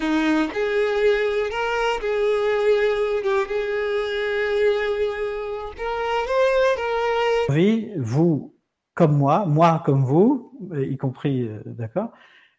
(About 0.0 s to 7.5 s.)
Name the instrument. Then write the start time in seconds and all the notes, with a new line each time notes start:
violin
0.00 D#4
0.53 G#4
1.50 A#4
2.00 G#4
3.22 G4
3.47 G#4
5.77 A#4
6.27 C5
6.76 A#4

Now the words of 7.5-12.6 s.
vies, vous comme moi, moi comme vous, y compris, euh, d'accord.